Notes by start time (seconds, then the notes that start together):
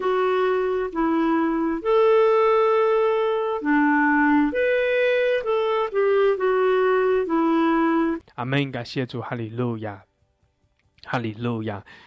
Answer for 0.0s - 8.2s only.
0.00 F#4
0.92 E4
1.81 A4
3.61 D4
4.52 B4
5.43 A4
5.92 G4
6.37 F#4
7.26 E4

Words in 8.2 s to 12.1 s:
阿门！感谢主，哈利路亚，哈利路亚。